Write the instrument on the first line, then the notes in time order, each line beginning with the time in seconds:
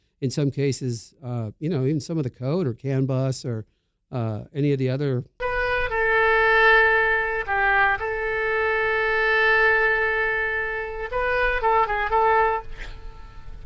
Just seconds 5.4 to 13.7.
oboe
5.40 B4
5.90 A4
7.46 G4
7.99 A4
11.11 B4
11.61 A4
11.87 G#4
12.10 A4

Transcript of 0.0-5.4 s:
in some cases, uh, you know, even some of the code or CAN bus or uh, any of the other